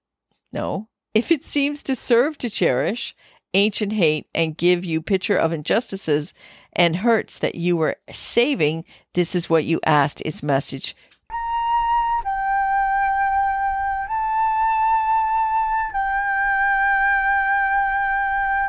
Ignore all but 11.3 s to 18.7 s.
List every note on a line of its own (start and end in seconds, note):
11.30 12.22 A#5
12.24 14.07 G5
14.07 15.92 A5
15.92 18.69 G5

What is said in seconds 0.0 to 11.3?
no, if it seems to serve to cherish ancient hate and give you picture of injustices and hurts that you were saving, this is what you asked its message